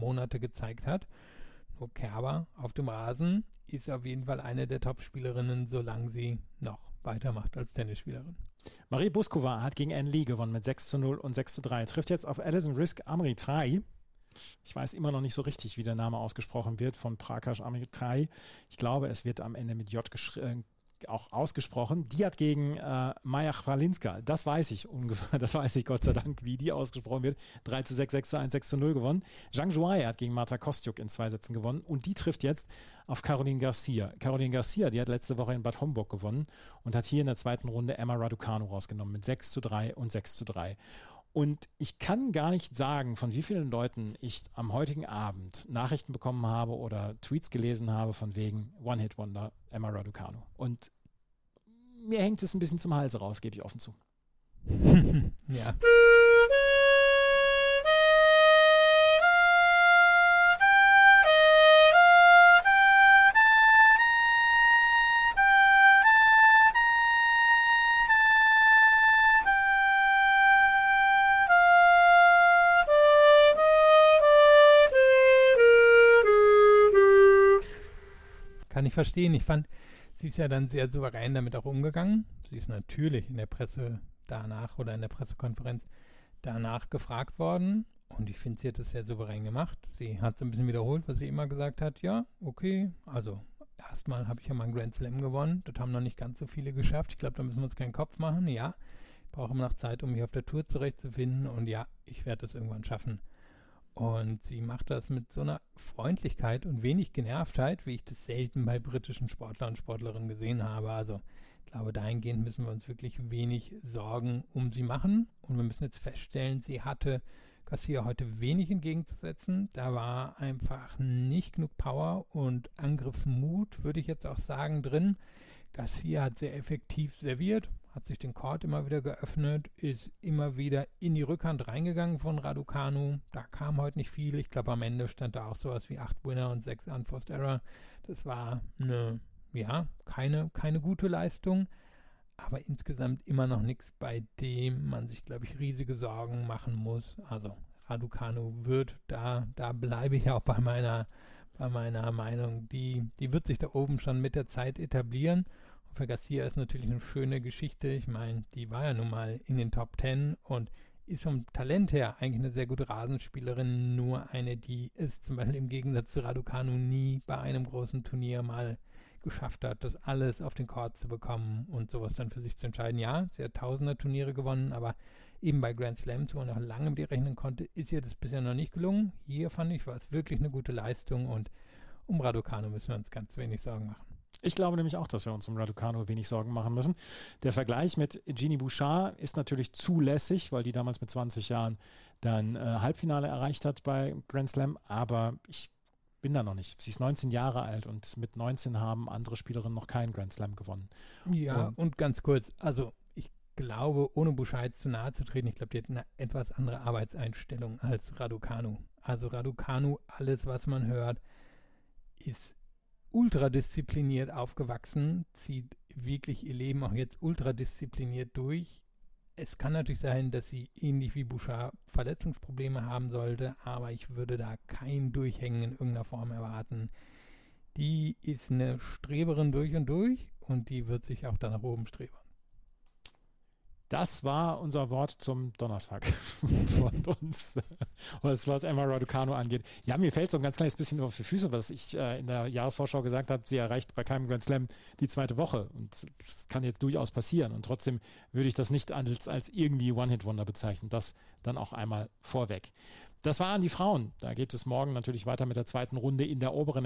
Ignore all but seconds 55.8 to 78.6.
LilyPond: \new Staff \with { instrumentName = "clarinet" } { \time 4/4 \tempo 4 = 88 ais'4 cis''2 dis''4~ | dis''4 f''2 g''4 | dis''4 f''4 g''4 a''4 | ais''2 g''4 a''4 |
ais''2 a''2 | g''2. f''4~ | f''4 d''4 dis''4 d''4 | c''4 ais'4 gis'4 g'4 | }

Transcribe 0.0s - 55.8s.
Monate gezeigt hat. Nur Kerber auf dem Rasen ist auf jeden Fall eine der Top-Spielerinnen, solange sie noch weitermacht als Tennisspielerin. Marie Buskova hat gegen Anne Lee gewonnen mit 6 zu 0 und 6 zu 3. Trifft jetzt auf Alison Risk Amri 3. Ich weiß immer noch nicht so richtig, wie der Name ausgesprochen wird von Prakash Amitai. Ich glaube, es wird am Ende mit J äh, auch ausgesprochen. Die hat gegen äh, Maja Chwalinska, das weiß ich ungefähr, das weiß ich Gott sei Dank, wie die ausgesprochen wird, 3 zu 6, 6 zu 1, 6 zu 0 gewonnen. Zhang Zhuai hat gegen Marta Kostjuk in zwei Sätzen gewonnen und die trifft jetzt auf Caroline Garcia. Caroline Garcia, die hat letzte Woche in Bad Homburg gewonnen und hat hier in der zweiten Runde Emma Raducanu rausgenommen mit 6 zu 3 und 6 zu 3. Und ich kann gar nicht sagen, von wie vielen Leuten ich am heutigen Abend Nachrichten bekommen habe oder Tweets gelesen habe von wegen One-Hit-Wonder Emma Raducanu. Und mir hängt es ein bisschen zum Hals raus, gebe ich offen zu. ja,